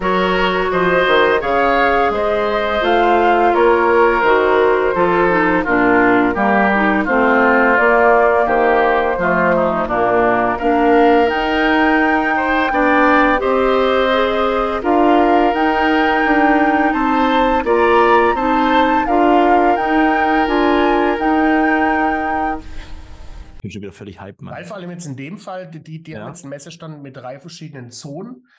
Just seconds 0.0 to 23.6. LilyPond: <<
  \new Staff \with { instrumentName = "flute" } { \time 4/4 \tempo 4 = 85 cis''4 dis''4 f''4 dis''4 | f''4 cis''4 c''2 | ais'2 c''4 d''4 | c''2 ais'4 f''4 |
g''2. dis''4~ | dis''4 f''4 g''2 | a''4 ais''4 a''4 f''4 | g''4 gis''4 g''2 | }
  \new Staff \with { instrumentName = "oboe" } { \time 4/4 ais'4 c''4 cis''4 c''4~ | c''4 ais'2 a'4 | f'4 g'4 f'2 | g'4 f'8 dis'8 d'4 ais'4~ |
ais'4. c''8 d''4 c''4~ | c''4 ais'2. | c''4 d''4 c''4 ais'4~ | ais'1 | }
  \new Staff \with { instrumentName = "clarinet" } { \time 4/4 fis'2 gis'2 | f'2 fis'4 f'8 dis'8 | d'4 ais8 dis'8 c'4 ais4~ | ais4 a4 ais4 d'4 |
dis'2 d'4 g'4 | gis'4 f'4 dis'2~ | dis'4 f'4 dis'4 f'4 | dis'4 f'4 dis'2 | }
  \new Staff \with { instrumentName = "bassoon" } { \time 4/4 fis4 f8 dis8 cis4 gis4 | a4 ais4 dis4 f4 | ais,4 g4 a4 ais4 | dis4 f4 ais,4 ais4 |
dis'2 b4 c'4~ | c'4 d'4 dis'4 d'4 | c'4 ais4 c'4 d'4 | dis'4 d'4 dis'2 | }
>>